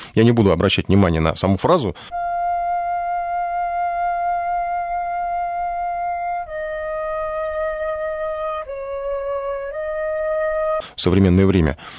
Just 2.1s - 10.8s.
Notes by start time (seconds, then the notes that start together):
2.10 F5
6.46 D#5
8.66 C#5
9.72 D#5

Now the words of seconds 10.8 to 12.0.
«современное время»,